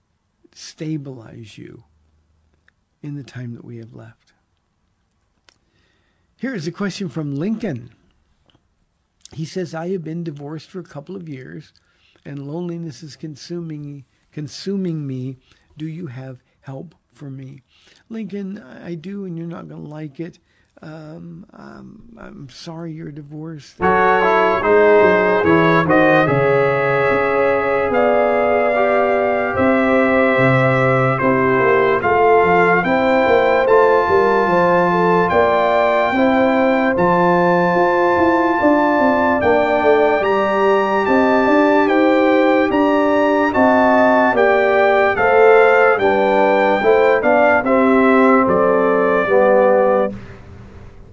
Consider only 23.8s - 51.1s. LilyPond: <<
  \new Staff \with { instrumentName = "trumpet" } { \time 4/4 \tempo 4 = 73 cis''4 c''4 cis''8 dis''8 e''4~ | e''4 f''2 e''4~ | e''4 c''4 f''4 g''4 | a''2 g''2 |
a''2. g''4 | ais''4 a''4 g''4 ais''4 | a''4 g''4 f''4 g''4~ | g''8 f''8 e''4 d''2 | }
  \new Staff \with { instrumentName = "horn" } { \time 4/4 a'4 gis'4. c''8 cis''4~ | cis''4 d''2 c''4~ | c''4 g'4 a'4 c''4~ | c''8 ais'8 c''8 a'8 d''4 c''4~ |
c''2 d''2~ | d''4 dis''8 d''8 c''4 d''4 | dis''4 d''4 c''4 b'4 | c''8 d''8 g'4 a'4 g'4 | }
  \new Staff \with { instrumentName = "trombone" } { \time 4/4 fis'8 e'8 dis'4 e'8 fis'8 gis'4~ | gis'2 g'2~ | g'4 e'4 f'4 e'4 | f'2. e'4 |
f'2. d'4 | g'1 | fis'4 g'4 a'4 d'4 | e'8 d'8 c'2 b4 | }
  \new Staff \with { instrumentName = "tuba" } { \time 4/4 fis4 gis8 fis8 e8 dis8 cis4 | cis'4 b2 c'4 | c4 c'8 ais8 a8 f8 c'8 ais8 | a8 g8 f4 ais4 c'4 |
f4 f'8 e'8 d'8 c'8 ais8 a8 | g4 c'8 d'8 dis'4 d'4 | c'4 ais4 a4 g4 | a8 b8 c'4 fis4 g4 | }
>>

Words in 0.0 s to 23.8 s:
stabilize you in the time that we have left. Here is a question from Lincoln. He says, I have been divorced for a couple of years and loneliness is consuming consuming me. Do you have help for me? Lincoln, I do, and you're not going to like it. Um, um, I'm sorry you're divorced.